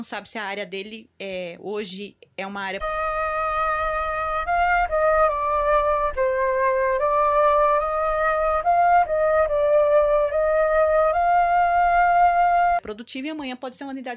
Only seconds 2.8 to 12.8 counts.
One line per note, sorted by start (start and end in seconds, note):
2.80 4.46 D#5
4.46 4.87 F5
4.88 5.28 D#5
5.28 6.12 D5
6.15 6.99 C5
6.99 7.78 D5
7.78 8.62 D#5
8.63 9.05 F5
9.05 9.47 D#5
9.48 10.31 D5
10.31 11.13 D#5
11.13 12.79 F5